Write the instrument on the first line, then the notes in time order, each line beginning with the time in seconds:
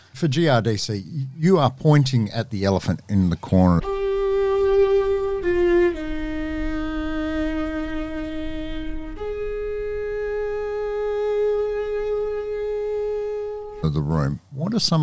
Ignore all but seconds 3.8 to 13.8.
viola
3.82 G4
5.42 F4
5.94 D#4
9.16 G#4